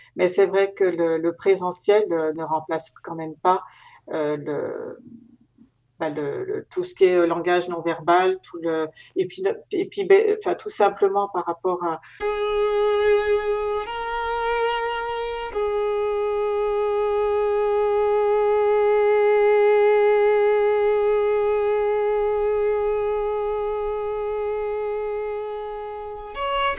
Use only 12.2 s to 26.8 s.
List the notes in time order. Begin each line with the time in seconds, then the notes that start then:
12.20 G#4
13.86 A#4
15.53 G#4
26.34 C#5